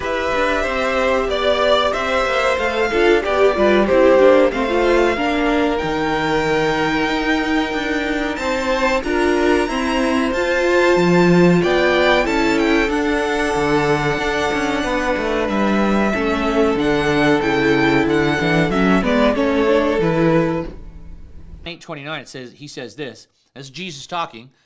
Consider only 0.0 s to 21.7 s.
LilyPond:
<<
  \new Staff \with { instrumentName = "violin" } { \time 4/4 \tempo 4 = 93 e''2 d''4 e''4 | f''4 d''4 c''4 f''4~ | f''4 g''2.~ | g''4 a''4 ais''2 |
a''2 g''4 a''8 g''8 | fis''1 | e''2 fis''4 g''4 | fis''4 e''8 d''8 cis''4 b'4 | }
  \new Staff \with { instrumentName = "violin" } { \time 4/4 b'4 c''4 d''4 c''4~ | c''8 a'8 g'8 b'8 g'4 c''4 | ais'1~ | ais'4 c''4 ais'4 c''4~ |
c''2 d''4 a'4~ | a'2. b'4~ | b'4 a'2.~ | a'4. b'8 a'2 | }
  \new Staff \with { instrumentName = "viola" } { \time 4/4 g'1 | a'8 f'8 g'8 f'8 e'8 d'8 c'16 f'8. | d'4 dis'2.~ | dis'2 f'4 c'4 |
f'2. e'4 | d'1~ | d'4 cis'4 d'4 e'4~ | e'8 d'8 cis'8 b8 cis'8 d'8 e'4 | }
  \new Staff \with { instrumentName = "cello" } { \time 4/4 e'8 d'8 c'4 b4 c'8 ais8 | a8 d'8 b8 g8 c'8 ais8 a4 | ais4 dis2 dis'4 | d'4 c'4 d'4 e'4 |
f'4 f4 b4 cis'4 | d'4 d4 d'8 cis'8 b8 a8 | g4 a4 d4 cis4 | d8 e8 fis8 gis8 a4 e4 | }
>>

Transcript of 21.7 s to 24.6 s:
8 29, it says, He says this, as Jesus talking,